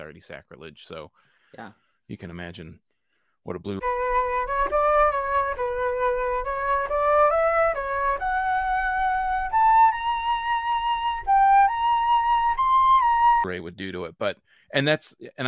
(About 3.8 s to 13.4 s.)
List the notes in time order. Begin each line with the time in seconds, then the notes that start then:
3.81 B4
4.46 C#5
4.71 D5
5.11 C#5
5.57 B4
6.44 C#5
6.89 D5
7.30 E5
7.74 C#5
8.19 F#5
9.51 A5
9.91 A#5
11.26 G5
11.67 A#5
12.57 C6
13.00 A#5